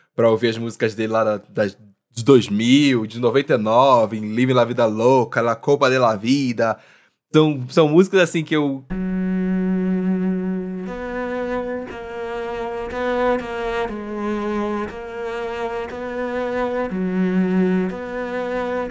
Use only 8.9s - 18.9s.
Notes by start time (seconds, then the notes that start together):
8.90 F#3
10.86 B3
11.90 A#3
12.91 B3
13.39 A#3
13.89 G#3
14.89 A#3
15.90 B3
16.90 F#3
17.90 B3